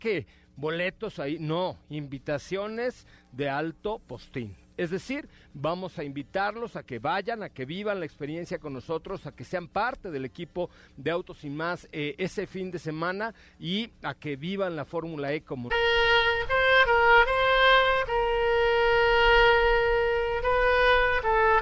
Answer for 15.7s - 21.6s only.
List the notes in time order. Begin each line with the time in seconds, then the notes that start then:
15.70 A#4
16.49 C5
16.86 A#4
17.26 C5
18.07 A#4
20.42 B4
21.23 A4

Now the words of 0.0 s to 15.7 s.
que boletos ahí, no, invitaciones de alto postín. Es decir, vamos a invitarlos a que vayan, a que vivan la experiencia con nosotros, a que sean parte del equipo de Autos y Más eh, ese fin de semana y a que vivan la Fórmula E como